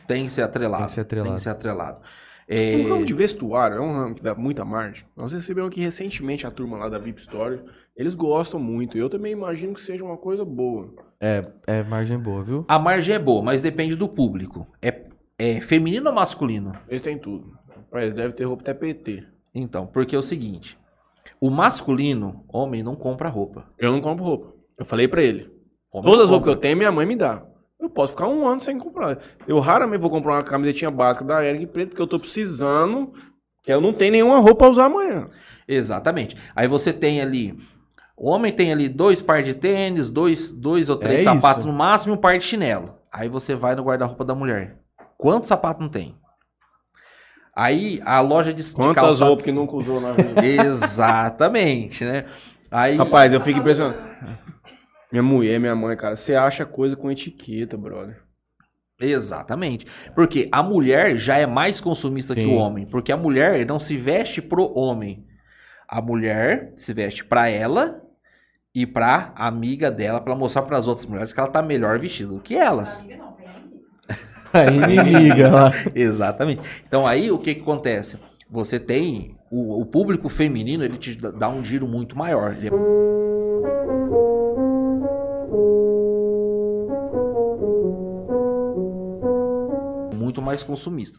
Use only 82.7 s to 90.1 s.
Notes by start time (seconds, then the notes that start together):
82.70 G#3
83.63 C#4
83.87 C4
84.11 A#3
84.55 C4
85.00 C#4
85.50 G#3
86.88 C#4
87.13 B3
87.33 A#3
87.60 G#3
87.81 F#3
88.28 B3
88.74 F#3
89.22 B3
89.68 C#4